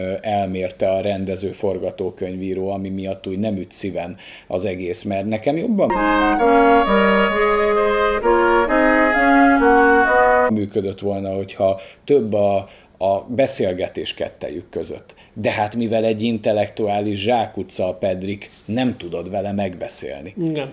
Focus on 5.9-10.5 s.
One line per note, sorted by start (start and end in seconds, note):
5.90 6.38 G#3
5.90 6.39 D#4
5.90 6.36 C5
5.90 6.18 G#5
6.19 6.39 F#5
6.38 6.84 A#3
6.38 6.85 C#4
6.38 7.75 C#5
6.38 6.84 F5
6.84 7.29 G3
6.84 7.32 A#4
6.84 8.21 D#5
7.29 8.20 G#3
7.29 8.22 G#4
7.75 8.21 C5
8.21 8.67 A#3
8.21 8.65 F4
8.21 8.67 A#4
8.21 8.68 C#5
8.65 9.14 C4
8.65 9.10 D#4
8.65 9.59 G#4
8.65 9.14 D#5
9.14 10.06 C#4
9.14 9.59 C#4
9.14 9.59 F5
9.59 10.05 A#3
9.59 10.49 F#4
9.59 10.05 F#5
10.05 10.49 B3
10.05 10.49 D#5